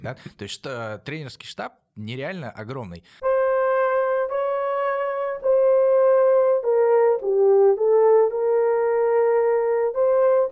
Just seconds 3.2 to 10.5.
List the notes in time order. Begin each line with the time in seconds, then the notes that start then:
3.22 C5
4.29 C#5
5.42 C5
6.63 A#4
7.22 G4
7.76 A4
8.30 A#4
9.94 C5